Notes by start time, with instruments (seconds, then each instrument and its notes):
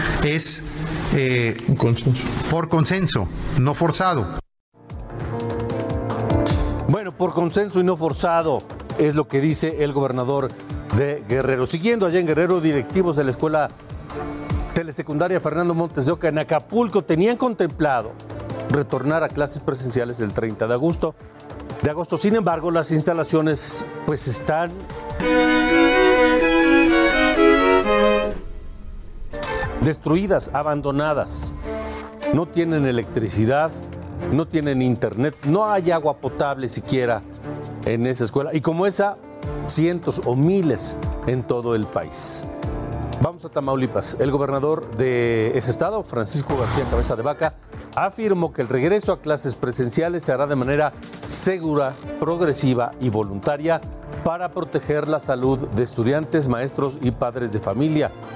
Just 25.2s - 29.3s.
25.20 cello B3, viola D#4, violin B4 F#5
25.68 cello C#4, viola E4
25.92 cello D#4, viola F#4
26.15 cello B3, viola D#4
26.39 viola E4, cello E4, violin G#5
26.63 cello C#4
26.86 cello A#3, violin C#5 F#5
27.11 cello C4, viola D#4, violin D#5
27.35 cello C#4, viola E4, violin G#4 E5
27.58 viola F#4, violin A#4
27.82 cello G#3, viola G#4, violin C5 D#5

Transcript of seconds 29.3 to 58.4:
destruidas, abandonadas. No tienen electricidad, no tienen internet, no hay agua potable siquiera en esa escuela. Y como esa, cientos o miles en todo el país. Vamos a Tamaulipas. El gobernador de ese estado, Francisco García Cabeza de Vaca, afirmó que el regreso a clases presenciales se hará de manera segura, progresiva y voluntaria para proteger la salud de estudiantes, maestros y padres de familia.